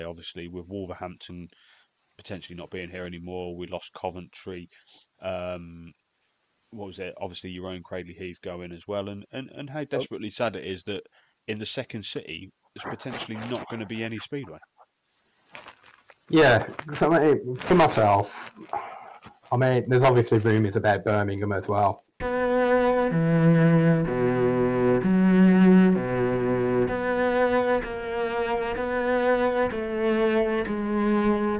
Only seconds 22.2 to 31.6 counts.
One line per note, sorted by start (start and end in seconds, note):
22.20 23.11 B3
23.11 24.05 E3
24.07 25.01 B2
25.03 25.95 F#3
25.95 26.88 B2
26.88 27.82 B3
27.82 28.76 A#3
28.76 29.70 B3
29.71 30.65 A3
30.66 31.59 G#3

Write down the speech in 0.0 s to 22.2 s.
Obviously, with Wolverhampton potentially not being here anymore, we lost Coventry. Um, what was it? Obviously, your own Cradley Heath going as well, and, and and how desperately sad it is that in the second city there's potentially not going to be any speedway. Yeah, so I mean, for myself, I mean, there's obviously rumours about Birmingham as well.